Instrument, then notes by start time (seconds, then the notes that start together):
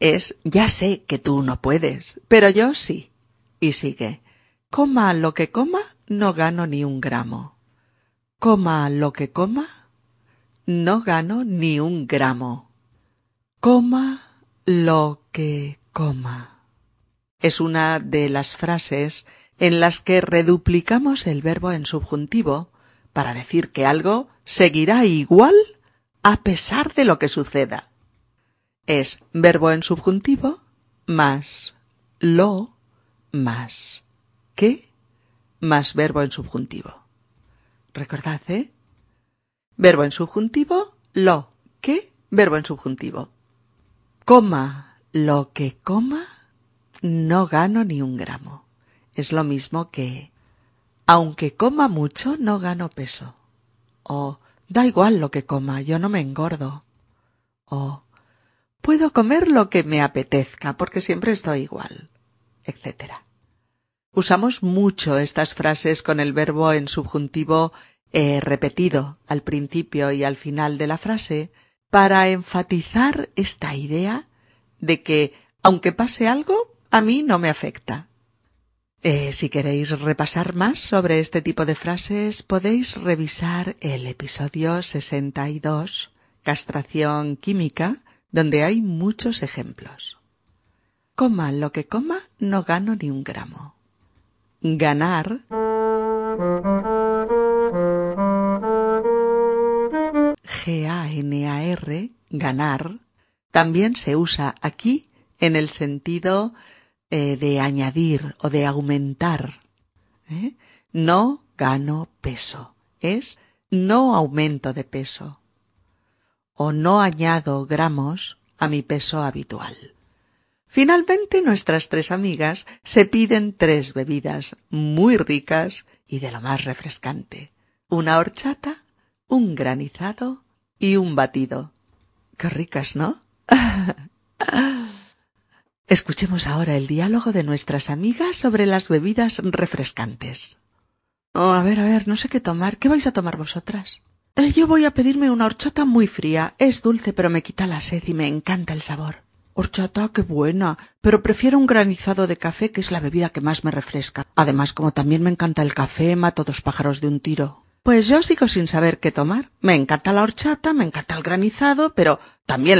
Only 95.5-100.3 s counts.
bassoon
95.50 A3
96.37 F3
96.63 G3
96.82 A3
97.27 A#3
97.71 F3
98.15 G3
98.60 A3
99.02 A#3
99.91 D#4
100.12 D4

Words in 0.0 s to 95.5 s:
es ya sé que tú no puedes, pero yo sí. Y sigue Coma lo que coma, no gano ni un gramo. Coma lo que coma, no gano ni un gramo. Coma lo que coma. Es una de las frases en las que reduplicamos el verbo en subjuntivo para decir que algo seguirá igual a pesar de lo que suceda. Es verbo en subjuntivo más lo más que más verbo en subjuntivo. Recordad, ¿eh? Verbo en subjuntivo, lo, que, verbo en subjuntivo. Coma lo que coma, no gano ni un gramo. Es lo mismo que aunque coma mucho, no gano peso. O da igual lo que coma, yo no me engordo. O puedo comer lo que me apetezca porque siempre estoy igual, etc. Usamos mucho estas frases con el verbo en subjuntivo He repetido al principio y al final de la frase para enfatizar esta idea de que, aunque pase algo, a mí no me afecta. Eh, si queréis repasar más sobre este tipo de frases, podéis revisar el episodio 62, Castración Química, donde hay muchos ejemplos. Coma lo que coma, no gano ni un gramo. Ganar,